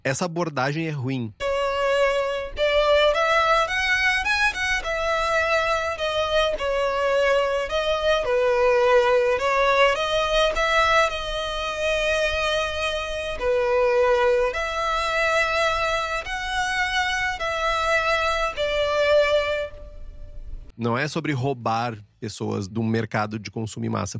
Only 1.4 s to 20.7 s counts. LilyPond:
\new Staff \with { instrumentName = "violin" } { \time 4/4 \tempo 4 = 105 cis''2 d''4 e''4 | fis''4 gis''8 fis''8 e''2 | dis''4 cis''2 dis''4 | b'2 cis''4 dis''4 |
e''4 dis''2.~ | dis''4 b'2 e''4~ | e''2 fis''2 | e''2 d''2 | }